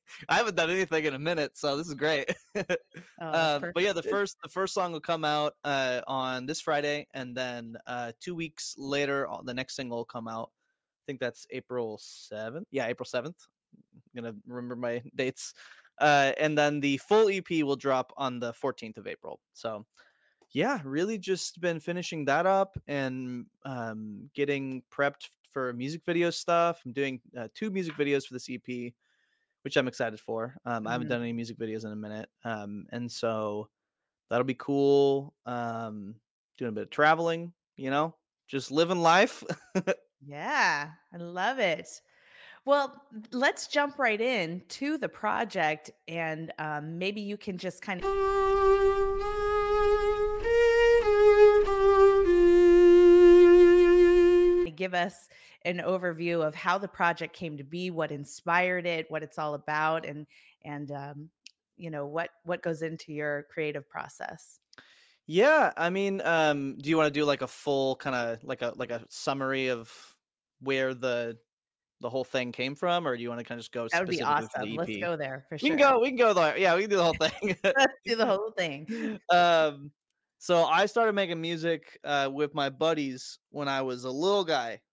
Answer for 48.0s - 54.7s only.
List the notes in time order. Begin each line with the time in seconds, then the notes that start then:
48.02 G4
49.20 G#4
50.44 A#4
51.02 G#4
51.66 G4
52.24 F4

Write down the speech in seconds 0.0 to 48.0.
I haven't done anything in a minute so this is great. Oh, um, but yeah the first the first song will come out uh on this friday and then uh two weeks later uh, the next single will come out. I think that's april 7th yeah april 7th i'm gonna remember my dates uh and then the full ep will drop on the 14th of april so yeah, really just been finishing that up and um, getting prepped for music video stuff. I'm doing uh, two music videos for this EP, which I'm excited for. Um, I haven't Mhm. done any music videos in a minute, um, and so that'll be cool. Um, doing a bit of traveling, you know, just living life. Yeah, I love it. Well, let's jump right in to the project, and um, maybe you can just kind